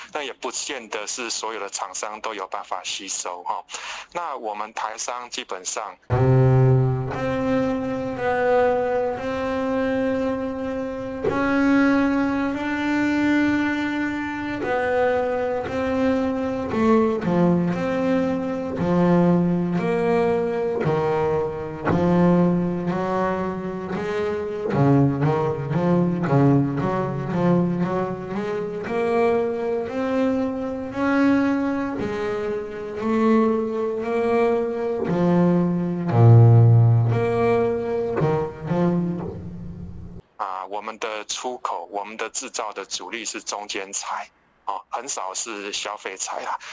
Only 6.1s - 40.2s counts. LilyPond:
\new Staff \with { instrumentName = "double bass" } { \time 4/4 \tempo 4 = 58 c4 c'4 b4 c'4~ | c'4 cis'4~ cis'16 d'4.~ d'16~ | d'16 b4 c'4 a8 f8 c'8.~ | c'16 f4 ais4 dis4 f8.~ |
f16 fis4 gis8. cis8 dis8 f8 cis8 | fis8 f8 fis8 gis8 ais4 c'4 | cis'4 gis4 a4 ais4 | f4 ais,4 ais4 dis8 f8 | }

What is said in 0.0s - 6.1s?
那也不见得是所有的厂商都有办法吸收哈。那我们台商基本上